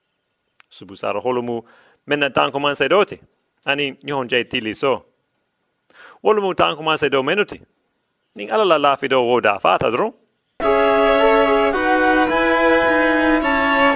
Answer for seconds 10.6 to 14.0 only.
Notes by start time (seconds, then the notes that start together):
10.60 C#4 G#4 C#5 E5
11.19 A4
11.47 G#4
11.71 D#4 F#4 B4 F#5
12.27 E4 G#5
12.87 D#4
13.41 C#4 C#5 A5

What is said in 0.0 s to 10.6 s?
Subusaro holumu mena tanko man se doti. Ani la lafi do wo da fata dro.